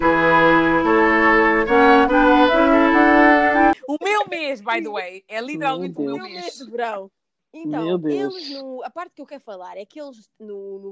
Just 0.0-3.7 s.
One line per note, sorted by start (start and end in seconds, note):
0.00 0.83 E3
0.00 1.66 E4
0.00 0.84 G#4
0.00 0.82 B4
0.83 1.67 A3
0.83 1.66 A4
0.83 1.67 C#5
1.66 2.07 A#3
1.66 2.07 C#4
1.66 2.07 C#5
1.66 2.08 F#5
2.07 2.48 B3
2.07 2.49 D4
2.07 2.71 B4
2.07 2.26 G5
2.26 2.47 F#5
2.48 2.93 C#4
2.48 3.33 E4
2.48 2.89 E5
2.71 3.73 A4
2.92 3.73 D4
2.92 3.53 F#5
3.33 3.54 D4
3.53 3.73 E4
3.53 3.73 G5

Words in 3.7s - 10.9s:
O meu mês, by the way, é literalmente o Meu meu o mês mês. do verão. Então, Meu eles no, a parte que eu quero falar é que eles no, no